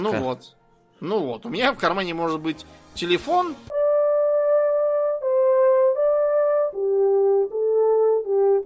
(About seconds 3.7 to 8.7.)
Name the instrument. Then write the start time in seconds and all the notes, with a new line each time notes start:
horn
3.70 D5
5.21 C5
5.95 D5
6.73 G4
7.50 A4
8.24 G4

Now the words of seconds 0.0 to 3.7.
Ну вот. Ну вот, у меня в кармане может быть телефон,